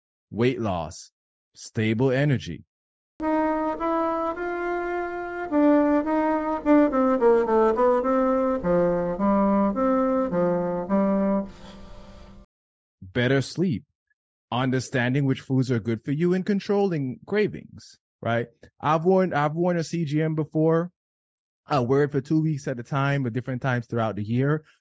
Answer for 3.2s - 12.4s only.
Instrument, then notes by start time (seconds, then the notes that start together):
bassoon
3.20 D#4
3.78 E4
4.35 F4
5.50 D4
6.04 D#4
6.64 D4
6.90 C4
7.19 A#3
7.45 A3
7.75 B3
8.02 C4
8.62 F3
9.17 G3
9.74 C4
10.30 F3
10.87 G3